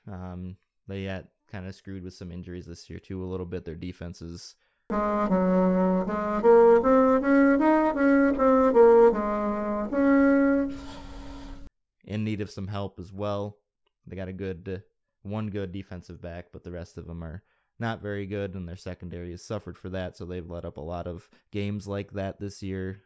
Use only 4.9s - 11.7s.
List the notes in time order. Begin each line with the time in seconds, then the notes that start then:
4.90 G#3
5.28 F#3
6.06 G#3
6.41 A#3
6.82 C4
7.20 C#4
7.59 D#4
7.94 C#4
8.37 C4
8.73 A#3
9.11 G#3
9.90 C#4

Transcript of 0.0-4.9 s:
Um, they got kind of screwed with some injuries this year too, a little bit. Their defense is